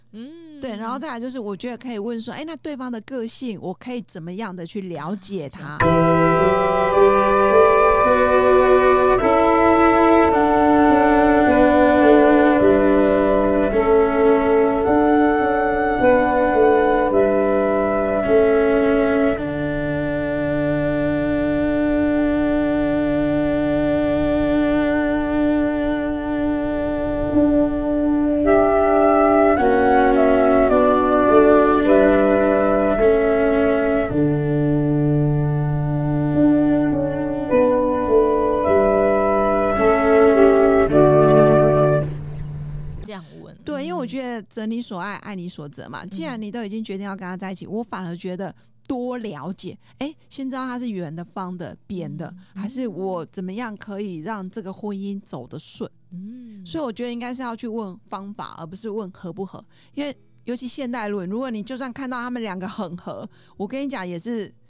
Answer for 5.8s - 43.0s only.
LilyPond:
<<
  \new Staff \with { instrumentName = "flute" } { \time 4/4 \tempo 4 = 53 e''4 d''2 e''4 | fis''2 e''2 | fis''2 e''2 | fis''1~ |
fis''1 | e''4 fis''8 e''8 d''4 e''4~ | e''4 fis''2.~ | fis''4 e''2 d''4 | }
  \new Staff \with { instrumentName = "saxophone" } { \time 4/4 b'2. a'4~ | a'4 b'2 a'4~ | a'4 b'2 a'4~ | a'1~ |
a'1 | g'4 fis'2 b'4 | a'1 | b'2 a'8 g'8 fis'4 | }
  \new Staff \with { instrumentName = "cello" } { \time 4/4 g'2 fis'4 e'4 | d'2. cis'4 | d'2. cis'4 | d'1~ |
d'1~ | d'4 cis'4 d'2 | cis'4 d'2.~ | d'2 cis'4 a4 | }
  \new Staff \with { instrumentName = "tuba" } { \time 4/4 e8 fis8 g8 a8 b4 cis'4 | d'8 cis'8 b8 a8 g4 a4 | d'8 cis'8 b8 a8 g4 a4 | d1~ |
d2. d'4~ | d'4 ais4 b8 a8 g4 | a4 d2 d'8 cis'8 | b8 a8 g4 a4 d4 | }
>>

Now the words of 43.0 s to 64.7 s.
这样问，对，因为我觉得择你所爱，爱你所择嘛。既然你都已经决定要跟他在一起，我反而觉得多了解，哎，先知道他是圆的、方的、扁的，还是我怎么样可以让这个婚姻走得顺？嗯，所以我觉得应该是要去问方法，而不是问合不合。因为尤其现代论，如果你就算看到他们两个很合，我跟你讲也是。